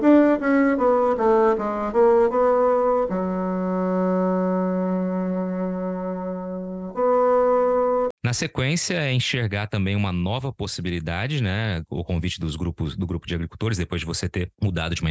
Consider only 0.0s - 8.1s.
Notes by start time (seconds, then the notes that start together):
0.00 D4
0.40 C#4
0.77 B3
1.17 A3
1.58 G#3
1.92 A#3
2.30 B3
3.09 F#3
6.94 B3